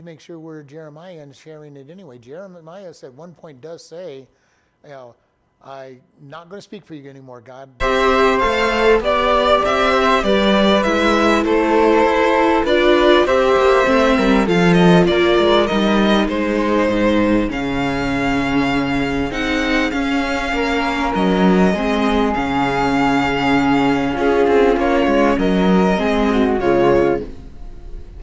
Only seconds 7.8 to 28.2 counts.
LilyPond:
<<
  \new Staff \with { instrumentName = "violin" } { \time 4/4 \tempo 4 = 99 e''4 f''4 d''4 e''4 | d''4 e''4 c''2 | d''4 e''2 f''8 dis''8 | d''4 dis''4 c''2 |
f''2. fis''4 | f''2 dis''2 | f''2. gis'4 | cis''4 dis''2 cis''4 | }
  \new Staff \with { instrumentName = "flute" } { \time 4/4 c''2 d''4. c''8 | b'2 a'2 | b'4 c''4. ais'8 a'4 | ais'2 gis'2~ |
gis'1~ | gis'4 ais'2 gis'4~ | gis'2. f'4~ | f'4 ais'4 gis'8 fis'8 f'4 | }
  \new Staff \with { instrumentName = "viola" } { \time 4/4 g'4 a'4 g'2~ | g'4 e'2. | f'4 g'4 c'4 f'4~ | f'4 dis'2. |
cis'2. dis'4 | cis'2. c'4 | cis'1~ | cis'2 c'4 gis4 | }
  \new Staff \with { instrumentName = "cello" } { \time 4/4 c'4 a4 b4 c'4 | g4 gis4 a4 e'4 | d'4 c'8 ais8 a8 g8 f4 | ais8 gis8 g4 gis4 gis,4 |
cis2. c'4 | cis'4 ais4 fis4 gis4 | cis2. cis'8 c'8 | ais8 gis8 fis4 gis4 cis4 | }
>>